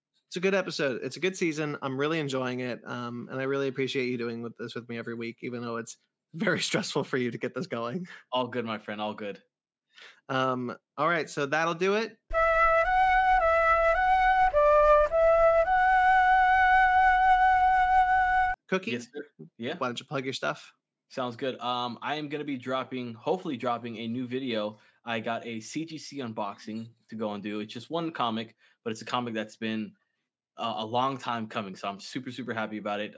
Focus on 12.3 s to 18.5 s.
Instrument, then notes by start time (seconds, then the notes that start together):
flute
12.33 E5
12.84 F#5
13.40 E5
13.94 F#5
14.52 D5
15.10 E5
15.64 F#5